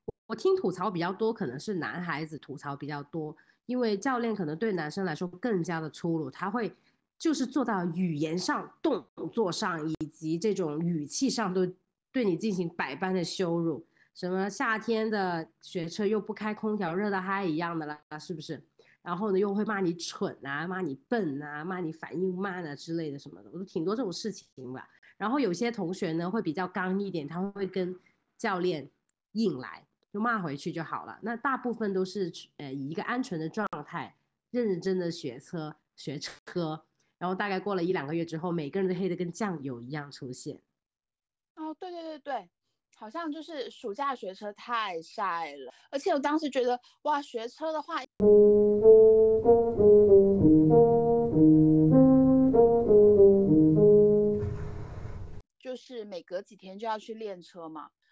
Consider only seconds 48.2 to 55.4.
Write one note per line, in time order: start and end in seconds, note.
48.20 48.81 G#3
48.81 49.43 A3
49.45 49.76 A#3
49.77 50.07 G#3
50.07 50.38 G3
50.40 50.69 D#3
50.69 51.31 A#3
51.32 51.91 D#3
51.91 52.52 C4
52.53 52.84 A#3
52.87 53.15 G#3
53.15 53.46 G3
53.46 53.75 D#3
53.75 54.37 G#3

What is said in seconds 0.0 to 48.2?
我听吐槽比较多，可能是男孩子吐槽比较多，因为教练可能对男生来说更加的粗鲁，他会就是做到语言上、动作上以及这种语气上都对你进行百般的羞辱。什么夏天的学车又不开空调，热的嗨一样的啦，是不是？然后呢，又会骂你蠢啊，骂你笨啊，骂你反应慢啊之类的什么的，我都挺多这种事情吧。然后有些同学呢会比较刚一点，他会跟教练硬来，就骂回去就好了。那大部分都是呃以一个安全的状态，认认真的学车学车。然后大概过了一两个月之后，每个人都黑的跟酱油一样出现。哦，对对对对。好像就是暑假学车太晒了，而且我当时觉得哇，学车的话